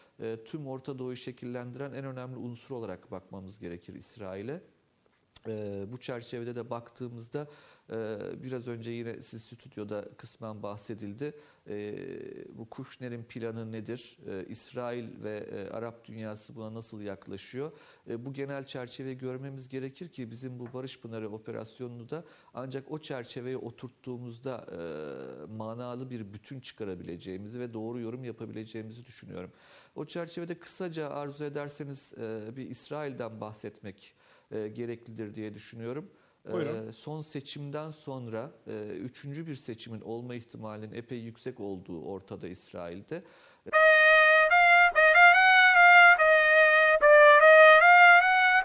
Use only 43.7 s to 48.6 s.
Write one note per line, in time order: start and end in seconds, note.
43.72 44.50 D#5
44.50 44.91 F5
44.95 45.14 D#5
45.14 45.34 F5
45.34 45.75 F#5
45.75 46.16 F5
46.18 47.00 D#5
47.01 47.40 D5
47.40 47.81 D#5
47.81 48.21 F5
48.21 48.62 F#5